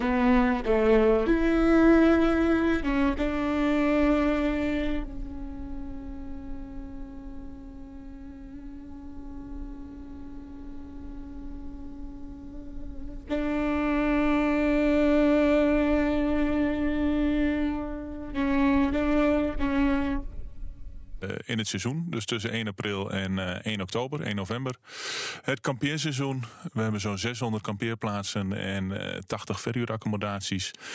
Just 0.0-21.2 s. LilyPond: \new Staff \with { instrumentName = "viola" } { \time 4/4 \tempo 4 = 95 b4 a4 e'2~ | e'8 cis'8 d'2. | cis'1~ | cis'1~ |
cis'1~ | cis'4 d'2.~ | d'1~ | d'4 cis'4 d'4 cis'4 | }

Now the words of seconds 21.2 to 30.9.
in het seizoen. Dus tussen 1 april en eh 1 oktober, 1 november. Het kampeerseizoen. We hebben zo'n 600 kampeerplaatsen en eh 80 verhuuraccommodaties.